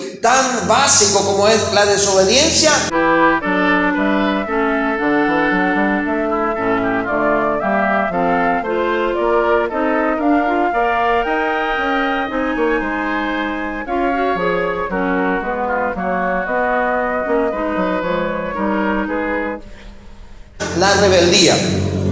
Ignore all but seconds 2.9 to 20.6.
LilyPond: <<
  \new Staff \with { instrumentName = "flute" } { \time 4/4 \tempo 4 = 115 b'4 d''4 e''2 | fis''2 e''2 | d''4 e''4 f''4 c''4 | d''4 dis''4 f''2 |
g''2 gis''2~ | gis''4 f''4 cis''4 ais'4 | b'4 cis''4 dis''2~ | dis''4 cis''2 b'4 | }
  \new Staff \with { instrumentName = "oboe" } { \time 4/4 g'4 a'4 b'4 a'4~ | a'2~ a'8 e'8 a'8 g'8 | f'4 g'4 a'4 c''4 | ais'4 a'4 ais'4 d''4 |
dis''2~ dis''8 cis''8 c''4~ | c''4 cis''2 fis'4~ | fis'8 f'8 fis'2. | b'2 ais'4 gis'4 | }
  \new Staff \with { instrumentName = "clarinet" } { \time 4/4 e'4 d'2 cis'4 | d'2. cis'4 | a4 ais4 c'4 f'4~ | f'4 dis'4 d'8 f'8 ais'4~ |
ais'2 dis'2~ | dis'4 f'8 fis'8 gis'4 cis'4 | b4 ais4 b4. cis'8 | dis'4 gis4 dis'2 | }
  \new Staff \with { instrumentName = "bassoon" } { \time 4/4 e4 fis4 g4 a4 | d8 e8 fis8 g8 a4 a,4 | d4 g4 f4 a4 | ais4 c'4 d'4 ais4 |
dis'4 cis'4 c'8 ais8 gis4~ | gis4 cis'4 f4 fis4 | gis4 fis4 b4. ais8 | gis8 fis8 f4 g4 gis4 | }
>>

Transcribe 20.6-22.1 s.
la rebeldía.